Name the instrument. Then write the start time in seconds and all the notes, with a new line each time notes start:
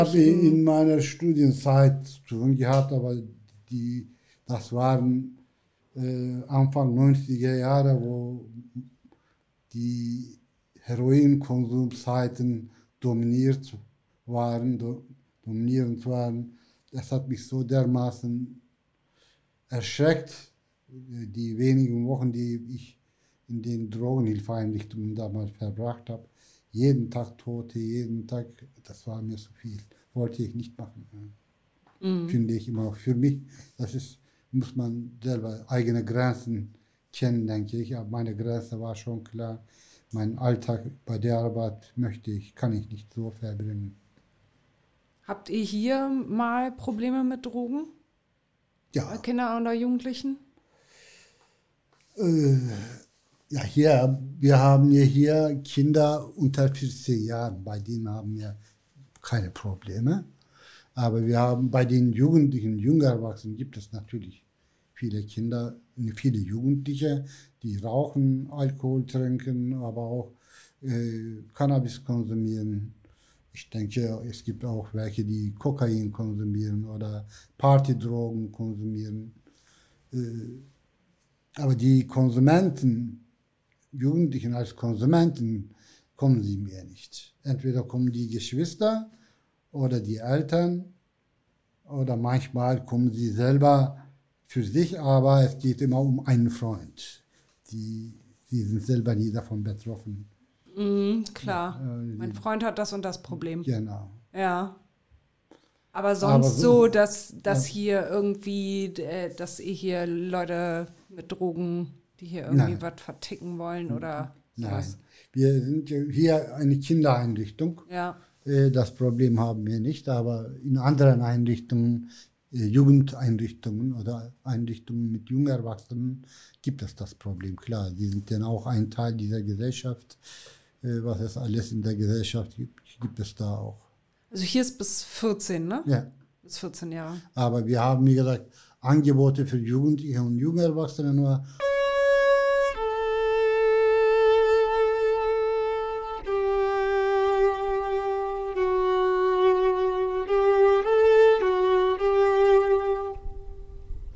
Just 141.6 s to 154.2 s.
violin
141.60 C#5
142.74 A4
146.25 G4
148.54 F#4
150.26 G4
150.84 A4
151.41 F#4
151.97 G4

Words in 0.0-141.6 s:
habe ein- in meiner Studienzeit zu tun gehabt, aber die, das waren äh, Anfang 90er Jahre, wo die Heroinkonsumzeiten dominiert waren, do, dominierend waren. Das hat mich so dermaßen erschreckt, die wenigen Wochen, die ich in den Drogenhilfeeinrichtungen damals verbracht habe. Jeden Tag Tote, jeden Tag, das war mir zu viel. Wollte ich nicht machen. ja. Finde ich immer auch für mich. Das ist, muss man selber eigene Grenzen kennen, denke ich. Aber meine Grenze war schon klar. Mein Alltag bei der Arbeit möchte ich, kann ich nicht so verbringen. Habt ihr hier mal Probleme mit Drogen? Ja, Kinder oder Jugendlichen? Ja, hier, wir haben ja hier Kinder unter 14 Jahren, bei denen haben wir keine Probleme. Aber wir haben bei den Jugendlichen, jünger Erwachsenen gibt es natürlich viele Kinder, viele Jugendliche, die rauchen, Alkohol trinken, aber auch äh, Cannabis konsumieren. Ich denke, es gibt auch welche, die Kokain konsumieren oder Partydrogen konsumieren. Aber die Konsumenten, Jugendlichen als Konsumenten, kommen sie mir nicht. Entweder kommen die Geschwister oder die Eltern oder manchmal kommen sie selber für sich, aber es geht immer um einen Freund. Die, sie sind selber nie davon betroffen. Mhm, klar. äh, mein Freund hat das und das Problem. Genau. Ja. Aber sonst Aber so, so- dass, dass Ja. hier irgendwie, äh, dass ihr hier Leute mit Drogen, die hier irgendwie was verticken wollen oder Nein. sowas. Wir sind hier eine Kindereinrichtung. Ja. Äh, Das Problem haben wir nicht, aber in anderen Einrichtungen, äh, Jugendeinrichtungen oder Einrichtungen mit jungen Erwachsenen gibt es das Problem. Klar, die sind dann auch ein Teil dieser Gesellschaft. Äh, Was es alles in der Gesellschaft gibt, gibt es da auch. Also hier ist bis 14, ne? Ja. Bis 14 Jahre. Aber wir haben, wie gesagt, Angebote für Jugendliche und junge Erwachsene, nur